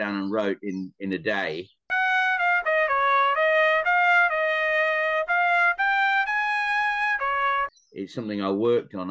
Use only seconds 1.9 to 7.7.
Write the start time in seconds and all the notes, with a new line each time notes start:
1.90 F#5
2.38 F5
2.64 D#5
2.88 C#5
3.35 D#5
3.84 F5
4.30 D#5
5.27 F5
5.78 G5
6.25 G#5
7.19 C#5